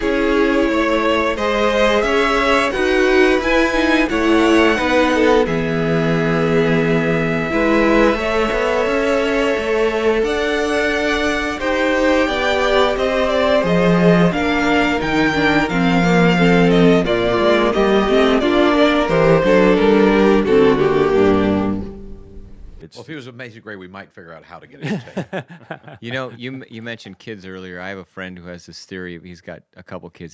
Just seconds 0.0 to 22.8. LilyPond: <<
  \new Staff \with { instrumentName = "violin" } { \time 4/4 \tempo 4 = 88 cis''2 dis''4 e''4 | fis''4 gis''4 fis''2 | e''1~ | e''2. fis''4~ |
fis''4 g''2 dis''8 d''8 | dis''4 f''4 g''4 f''4~ | f''8 dis''8 d''4 dis''4 d''4 | c''4 ais'4 a'8 g'4. | }
  \new Staff \with { instrumentName = "violin" } { \time 4/4 gis'4 cis''4 c''4 cis''4 | b'2 cis''4 b'8 a'8 | gis'2. b'4 | cis''2. d''4~ |
d''4 c''4 d''4 c''4~ | c''4 ais'2. | a'4 f'4 g'4 f'8 ais'8~ | ais'8 a'4 g'8 fis'4 d'4 | }
  \new Staff \with { instrumentName = "viola" } { \time 4/4 e'2 gis'2 | fis'4 e'8 dis'8 e'4 dis'4 | b2. e'4 | a'1~ |
a'4 g'2. | gis'4 d'4 dis'8 d'8 c'8 ais8 | c'4 ais4. c'8 d'4 | g'8 d'4. c'8 ais4. | }
  \new Staff \with { instrumentName = "cello" } { \time 4/4 cis'4 a4 gis4 cis'4 | dis'4 e'4 a4 b4 | e2. gis4 | a8 b8 cis'4 a4 d'4~ |
d'4 dis'4 b4 c'4 | f4 ais4 dis4 f4~ | f4 ais,8 gis8 g8 a8 ais4 | e8 fis8 g4 d4 g,4 | }
>>